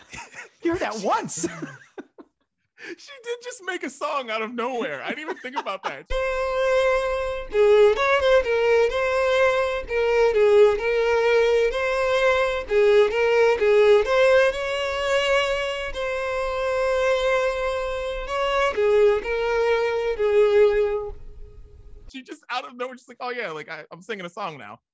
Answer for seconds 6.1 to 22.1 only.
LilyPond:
\new Staff \with { instrumentName = "violin" } { \time 4/4 \tempo 4 = 128 c''2. gis'4 | cis''8 c''8 ais'4 c''2 | ais'4 gis'4 ais'2 | c''2 gis'4 ais'4 |
gis'4 c''4 cis''2~ | cis''4 c''2.~ | c''2 cis''4 gis'4 | ais'2 gis'2 | }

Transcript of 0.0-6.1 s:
you heard that once. She did just make a song out of nowhere. I didn't even think about that.